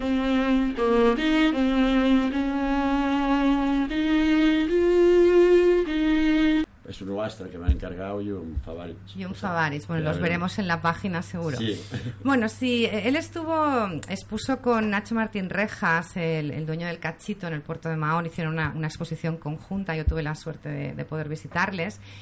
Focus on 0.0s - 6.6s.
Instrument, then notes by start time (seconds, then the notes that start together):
viola
0.00 C4
0.77 A#3
1.17 D#4
1.53 C4
2.32 C#4
3.90 D#4
4.68 F4
5.86 D#4